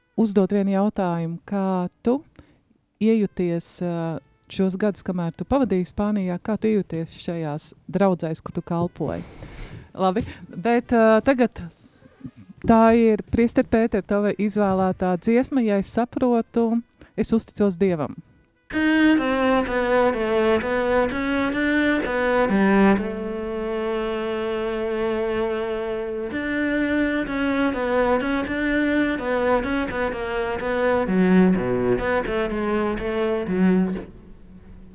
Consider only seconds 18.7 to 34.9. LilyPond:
\new Staff \with { instrumentName = "cello" } { \time 4/4 \tempo 4 = 126 dis'4 c'4 b4 a4 | b4 cis'4 d'4 b4 | g4 a2.~ | a1 |
d'2 cis'4 b4 | cis'8 d'4. b4 cis'8 b8 | ais4 b4 fis4 b,4 | b8 a8 gis4 a4 fis4 | }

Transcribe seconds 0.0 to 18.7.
uzdot vienu jautājumu, kā tu iejuties uh, šos gadus, kamēr tu pavadīji Spānijā, kā tu jūties šajās draudzēs, kur tu kalpoji. Labi, bet uh, tagad tā ir Priester Pēter, tava izvēlētā dziesma, ja es saprotu, es uzticos Dievam.